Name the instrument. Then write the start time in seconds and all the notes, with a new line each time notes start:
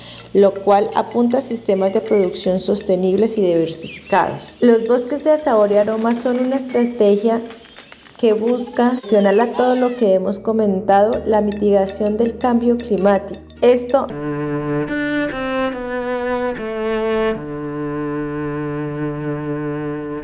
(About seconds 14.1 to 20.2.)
cello
14.10 D3
14.88 D4
15.31 C4
15.73 B3
16.57 A3
17.35 D3